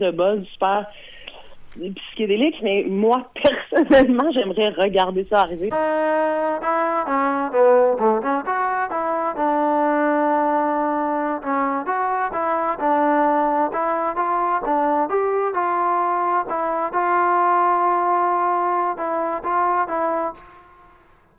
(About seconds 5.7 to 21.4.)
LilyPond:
\new Staff \with { instrumentName = "trombone" } { \time 4/4 \tempo 4 = 131 dis'2 e'4 cis'4 | b4 a8 cis'8 fis'4 e'4 | d'1~ | d'8 cis'4 fis'4 e'4 d'8~ |
d'4. e'4 f'4 d'8~ | d'8 g'4 f'2 e'8~ | e'8 f'2.~ f'8~ | f'4 e'4 f'4 e'4 | }